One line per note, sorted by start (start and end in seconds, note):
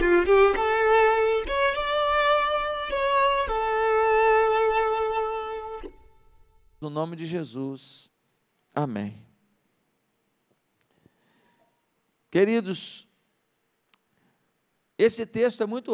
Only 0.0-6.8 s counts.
0.00 0.25 F4
0.25 0.54 G4
0.56 1.43 A4
1.47 1.75 C#5
1.75 2.90 D5
2.90 3.48 C#5
3.48 5.81 A4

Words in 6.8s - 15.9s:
no nome de Jesus. Amém. Queridos, esse texto é muito